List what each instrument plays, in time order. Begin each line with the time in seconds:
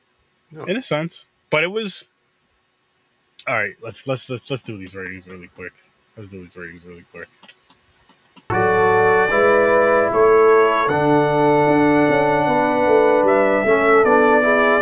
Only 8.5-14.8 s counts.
8.50 tuba F#3, trombone F#4, horn A4, trumpet D5
9.30 tuba G#3, trombone E4, horn B4
10.12 tuba A3, horn A4, trumpet C#5
10.87 tuba D3, trombone D4, trumpet F#5
11.67 tuba D4
12.09 tuba C#4
12.46 tuba B3, horn B4
12.86 tuba A3
13.23 tuba G3, trumpet E5
13.64 tuba A3, trombone C#4, horn A4
14.04 tuba B3, trombone D4, trumpet D5
14.42 trombone E4, horn G#4